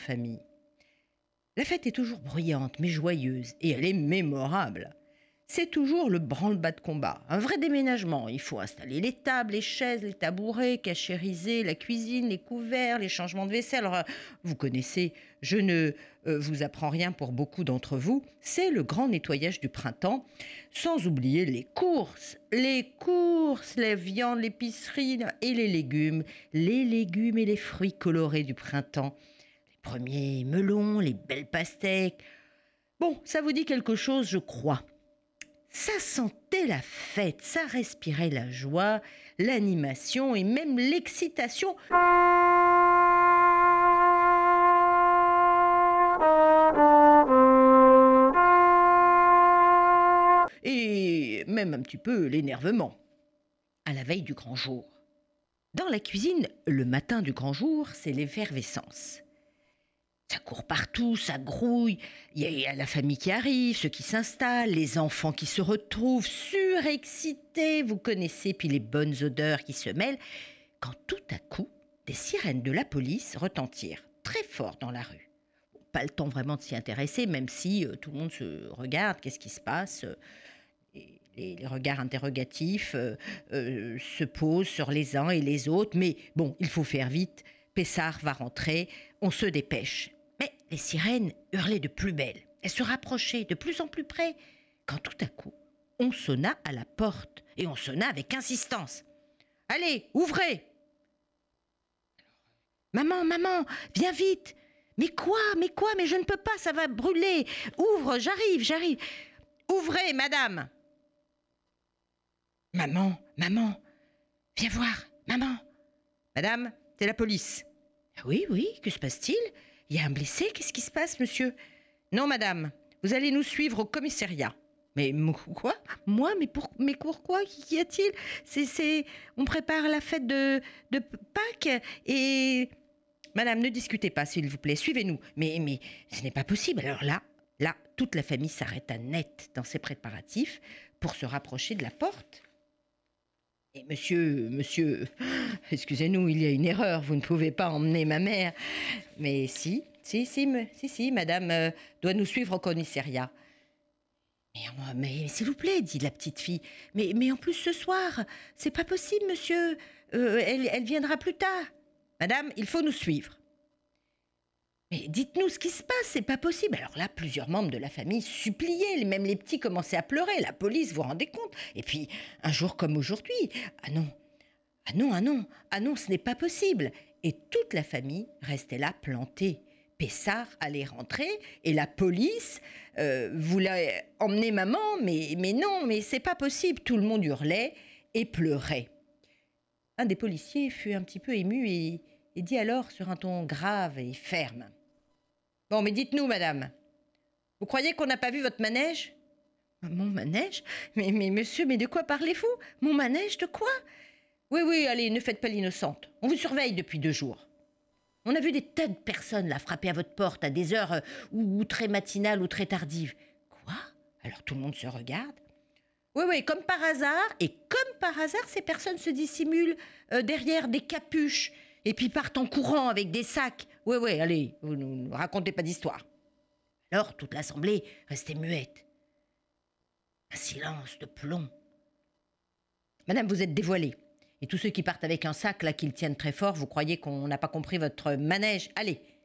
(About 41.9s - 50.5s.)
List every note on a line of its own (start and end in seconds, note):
41.91 46.20 F4
46.20 46.73 D#4
46.74 47.26 D4
47.26 48.33 C4
48.33 50.48 F4